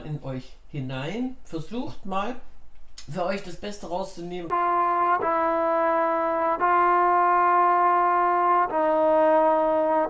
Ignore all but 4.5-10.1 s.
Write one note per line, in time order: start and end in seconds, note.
4.50 5.20 F4
5.21 6.59 E4
6.59 8.69 F4
8.69 10.09 D#4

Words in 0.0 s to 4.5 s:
in euch hinein, versucht mal für euch das Beste rauszunehmen,